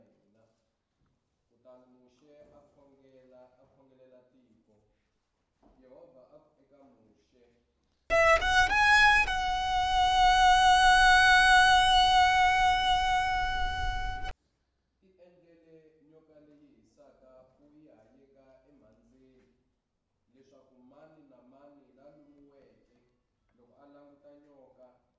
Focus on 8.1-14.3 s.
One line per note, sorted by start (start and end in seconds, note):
8.10 8.39 E5
8.40 8.69 F#5
8.69 9.26 G#5
9.26 14.31 F#5